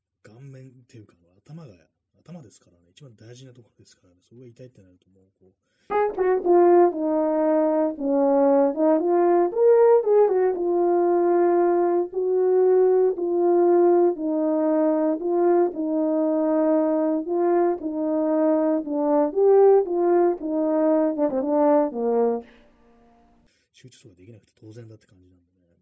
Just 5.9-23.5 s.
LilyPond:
\new Staff \with { instrumentName = "horn" } { \time 4/4 \tempo 4 = 116 gis'8 fis'8 f'4 dis'2 | cis'4. dis'8 f'4 ais'4 | gis'8 fis'8 f'2. | fis'2 f'2 |
dis'2 f'4 dis'4~ | dis'2 f'4 dis'4~ | dis'4 d'4 g'4 f'4 | dis'4. d'16 c'16 d'4 ais4 | }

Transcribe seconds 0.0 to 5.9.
顔面っていうか、頭が、頭ですからね、一番大事なところですからね、そこが痛いってなるともうこう、